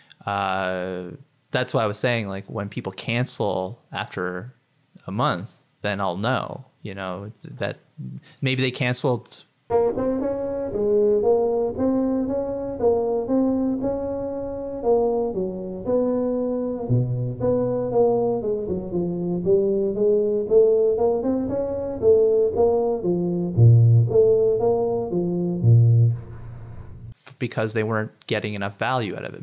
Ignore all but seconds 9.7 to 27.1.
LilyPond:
\new Staff \with { instrumentName = "tuba" } { \time 4/4 \tempo 4 = 117 ais8 c'8 cis'4 gis4 ais4 | c'4 cis'4 ais4 c'4 | cis'2 ais4 fis4 | b2 b,4 b4 |
ais4 gis8 fis8 f4 g4 | gis4 a4 ais8 c'8 cis'4 | a4 ais4 f4 ais,4 | a4 ais4 f4 ais,4 | }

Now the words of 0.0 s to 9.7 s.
uh, that's why I was saying, like, when people cancel after a month, then I'll know. You know that maybe they canceled